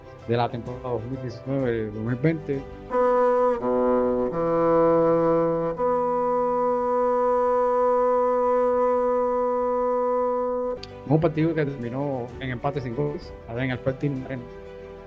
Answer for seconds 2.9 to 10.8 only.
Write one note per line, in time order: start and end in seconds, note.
2.90 3.59 B3
3.59 4.30 B2
4.31 5.74 E3
5.76 10.76 B3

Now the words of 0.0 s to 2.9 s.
de la temporada 2019-2020